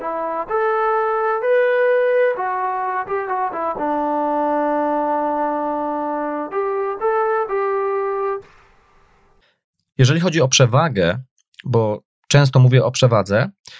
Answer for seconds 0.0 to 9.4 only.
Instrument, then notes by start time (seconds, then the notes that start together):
trombone
0.00 E4
0.49 A4
1.41 B4
2.36 F#4
3.06 G4
3.28 F#4
3.52 E4
3.78 D4
6.51 G4
7.00 A4
7.48 G4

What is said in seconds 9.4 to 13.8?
Jeżeli chodzi o przewagę, bo często mówię o przewadze,